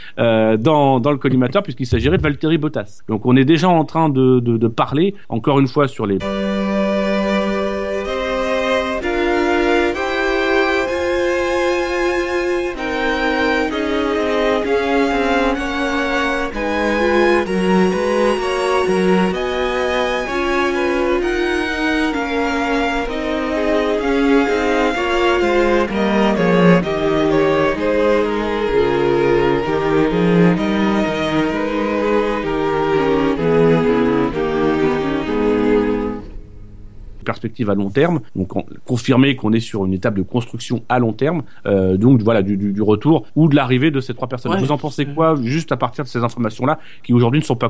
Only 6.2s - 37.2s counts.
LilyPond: <<
  \new Staff \with { instrumentName = "violin" } { \time 4/4 \tempo 4 = 64 d''2 dis''4 f''4 | g''4 gis''2 g''4 | dis''4 f''4 fis''4 gis''4 | ais''2 gis''2 |
fis''4 f''4 dis''4 f''4~ | f''4 dis''8 cis''8 dis''8 cis''8 c''8 ais'8~ | ais'2 dis''4 b'4 | ais'4 gis'4 g'4 gis'4 | }
  \new Staff \with { instrumentName = "violin" } { \time 4/4 b'2 c''4 ais'4 | c''2. ais'4 | gis'2 cis''4 b'4 | ais'8 b'8 cis''8 ais'8 dis''4 cis''8 b'8 |
ais'2~ ais'8 gis'4. | cis''8 c''8 ais'8 gis'8 g'4 gis'4~ | gis'4 g'8 gis'8 ais'4. gis'8 | g'4 gis'8 e'8 dis'2 | }
  \new Staff \with { instrumentName = "viola" } { \time 4/4 g'2. f'4 | g'4 f'2 dis'4~ | dis'4 cis'2 dis'8 f'8 | fis'2. f'4~ |
f'8 dis'8 cis'4 dis'4 cis'8 dis'8 | f'4 ais4 dis'2 | f'4 dis'2.~ | dis'8 cis'8 b4 ais8 b16 cis'16 b4 | }
  \new Staff \with { instrumentName = "cello" } { \time 4/4 g2 c'4 d'4 | e'4 f'2 c'4 | cis'8 c'8 cis'8 c'8 ais4 gis4 | fis8 gis8 ais8 fis8 b4 cis'4 |
dis'4 ais4 c'4 cis'8 c'8 | ais8 gis8 g8 f8 dis4 gis4 | cis4 dis8 f8 g8 dis8 gis4 | dis4 e8 cis8 dis4 gis,4 | }
>>